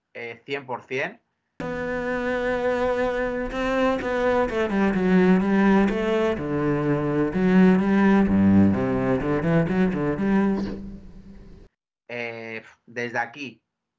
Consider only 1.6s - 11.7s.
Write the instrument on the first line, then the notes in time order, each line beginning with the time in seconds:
cello
1.60 B3
3.51 C4
4.01 B3
4.49 A3
4.70 G3
4.94 F#3
5.40 G3
5.89 A3
6.37 D3
7.33 F#3
7.79 G3
8.28 G2
8.73 C3
9.21 D3
9.43 E3
9.68 F#3
9.93 D3
10.17 G3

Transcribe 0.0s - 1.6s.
eh, 100%,